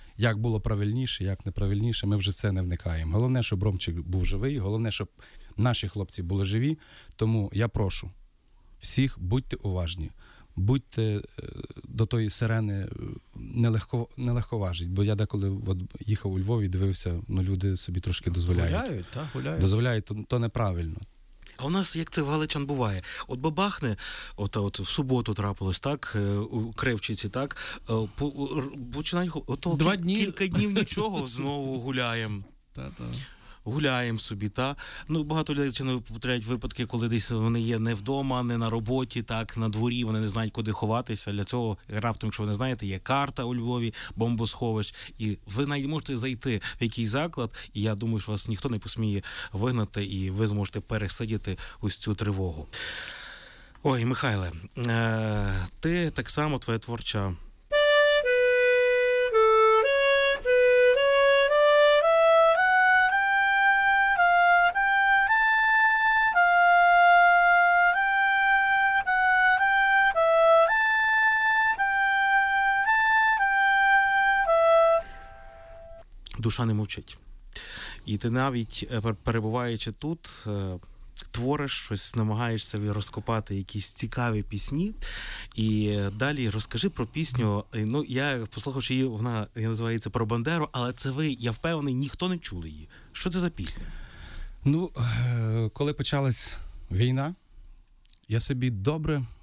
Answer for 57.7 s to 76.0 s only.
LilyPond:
\new Staff \with { instrumentName = "clarinet" } { \time 4/4 \tempo 4 = 111 d''4 b'2 a'4 | cis''4 b'4 cis''4 d''4 | e''4 fis''4 g''2 | f''4 g''4 a''2 |
f''2. g''4~ | g''4 fis''4 g''4 e''4 | a''2 g''2 | a''4 g''2 e''4 | }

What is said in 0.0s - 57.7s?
як було правильніше, як неправильніше, ми вже в це не вникаємо. Головне, щоб Ромчик був живий, головне, щоб наші хлопці були живі. Тому я прошу всіх, будьте уважні, будьте е, до тої сирени е, нелегко, нелегковажіть. Бо я деколи от, їхав у Львові, дивився, ну люди собі трошки дозволяють. Гуляють, так, гуляють. Дозволяють, то, то неправильно. А у нас як це в Галичан буває? От бабахне, от, от в суботу трапилось, так, е, у Кривчиці, так, е, по- починає ото Два кіль- дні. кілька днів нічого, знову гуляємо. Та, та. Гуляємо собі, та ну багато людей звичайно потрапляють випадки, коли десь вони є не вдома, не на роботі, так на дворі. Вони не знають, куди ховатися. Для цього раптом, якщо ви не знаєте, є карта у Львові, бомбосховищ, і ви навіть можете зайти в якийсь заклад. І я думаю, що вас ніхто не посміє вигнати, і ви зможете пересидіти ось цю тривогу. Ой, Михайле, е, ти так само твоя творча